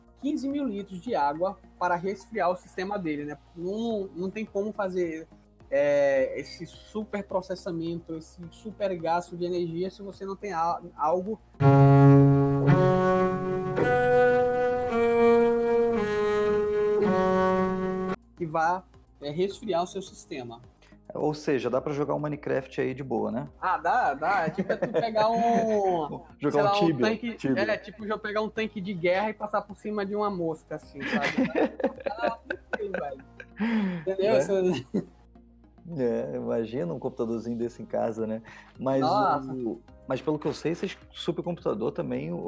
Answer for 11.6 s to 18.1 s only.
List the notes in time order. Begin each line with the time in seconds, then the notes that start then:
11.60 C#3
12.69 F#3
13.83 B3
14.90 A#3
15.96 G#3
17.05 F#3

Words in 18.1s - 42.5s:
que vá é, resfriar o seu sistema. Ou seja, dá para jogar um Minecraft aí de boa, né? Ah, dá, dá. É tipo é tu pegar um. jogar um, tibia, um tanque. Tibia. É, tipo eu pegar um tanque de guerra e passar por cima de uma mosca, assim, sabe? ah. Entendeu? É. é, imagina um computadorzinho desse em casa, né? Mas, o, mas pelo que eu sei, esse supercomputador também